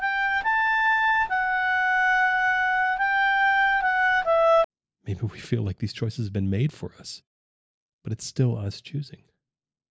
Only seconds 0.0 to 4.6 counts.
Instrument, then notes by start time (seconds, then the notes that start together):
clarinet
0.00 G5
0.43 A5
1.29 F#5
2.97 G5
3.81 F#5
4.24 E5